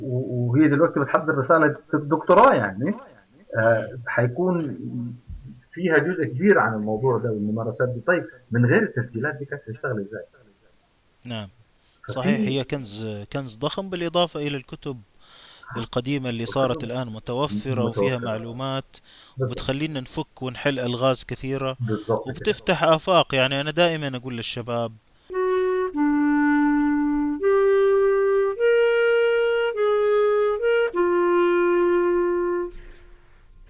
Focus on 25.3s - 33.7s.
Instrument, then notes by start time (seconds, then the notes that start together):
clarinet
25.30 F#4
25.93 D4
27.39 G4
28.56 A#4
29.74 G#4
30.59 A#4
30.93 F4